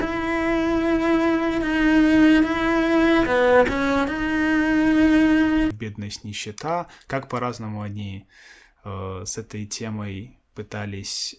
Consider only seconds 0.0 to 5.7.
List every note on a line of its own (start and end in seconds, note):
0.00 1.61 E4
1.61 2.42 D#4
2.42 3.25 E4
3.25 3.66 B3
3.68 4.07 C#4
4.07 5.70 D#4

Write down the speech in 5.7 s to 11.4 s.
бедность, нищета, как по-разному они Э, с этой темой пытались